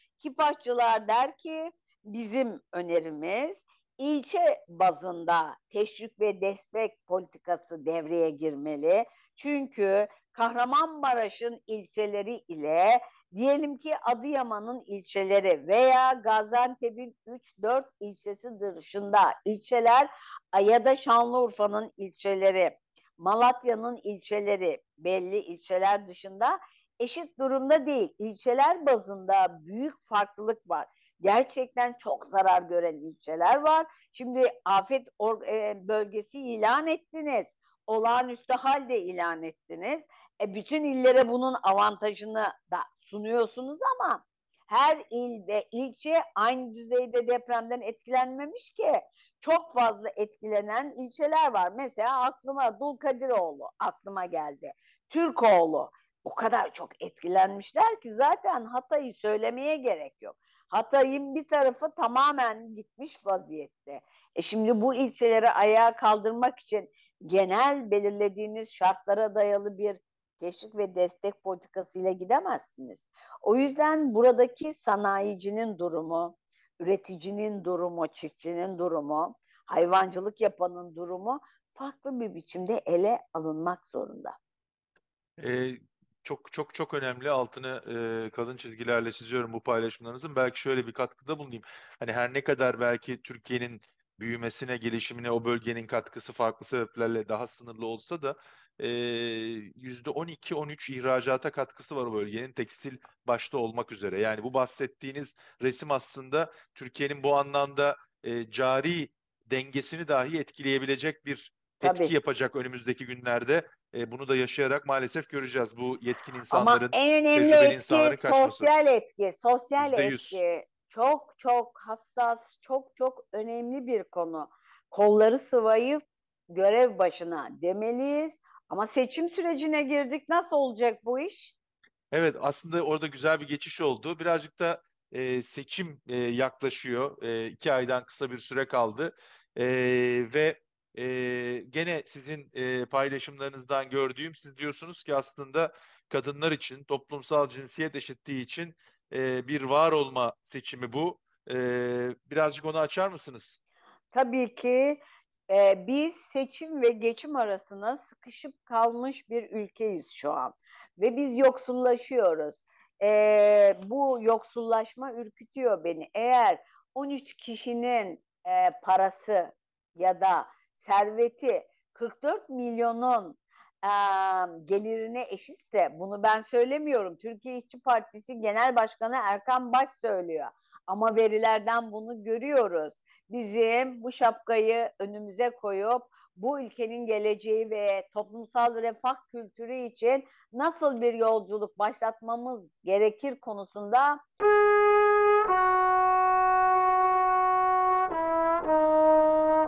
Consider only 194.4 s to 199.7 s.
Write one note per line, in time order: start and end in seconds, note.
194.40 195.45 G#4
195.47 198.10 F#4
198.10 198.62 E4
198.63 199.68 D#4